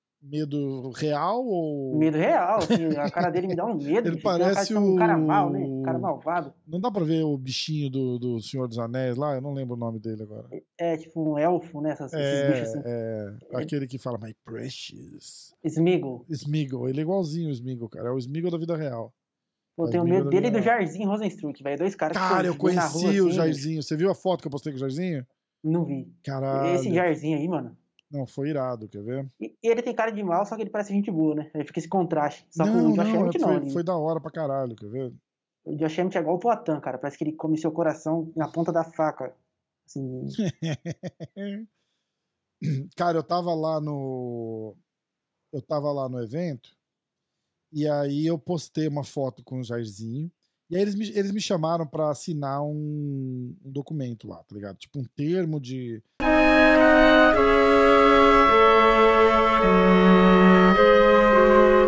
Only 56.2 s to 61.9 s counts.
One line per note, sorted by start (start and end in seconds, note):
56.20 57.33 C4
56.20 57.33 D#4
56.20 57.35 D#5
56.20 56.78 G#5
56.79 57.34 F#5
57.33 58.47 C#4
57.33 58.46 G#4
57.33 60.75 C#5
57.33 59.60 E5
58.48 59.62 A3
58.48 60.73 A4
59.61 60.75 F#3
59.61 61.87 D#5
60.73 61.87 G#3
60.73 61.30 G#4
60.73 61.87 C5
61.32 61.87 F#4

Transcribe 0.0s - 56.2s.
Medo real ou. Medo real, assim, a cara dele me dá um medo. Ele cara parece um cara o- mal, né? Um cara malvado. Não dá pra ver o bichinho do, do Senhor dos Anéis lá? Eu não lembro o nome dele agora. É tipo um elfo, né? Essas, esses bichos assim. É, é, aquele que fala My Precious. Smeagol. Smeagol. Ele é igualzinho o Smeagol, cara. É o Smeagol da vida real. Pô, Eu tenho medo dele e do. Jairzinho Rosenstruck, velho. Dois caras que Cara, eu na rua, conheci o assim, Jairzinho. Você viu a foto que eu postei com o Jairzinho? Não vi. Caralho. Esse Jairzinho aí, mano. Não, foi irado, quer ver? E e ele tem cara de mal, só que ele parece gente boa, né? Aí fica esse contraste. Só que não, o Josh não, Emmett não. foi, ele- foi da hora pra caralho, quer ver? O Josh Emmett é igual o Poatan, cara. Parece que ele come seu coração na ponta da faca. Assim, Cara, eu tava lá no. Eu tava lá no evento. E aí eu postei uma foto com o Jairzinho. E aí eles me, eles me chamaram pra assinar um, um documento lá, tá ligado? Tipo um termo de.